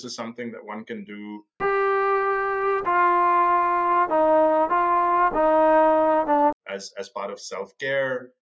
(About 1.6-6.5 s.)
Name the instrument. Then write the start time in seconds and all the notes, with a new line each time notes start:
trombone
1.60 G4
2.85 F4
4.09 D#4
4.69 F4
5.34 D#4
6.26 D4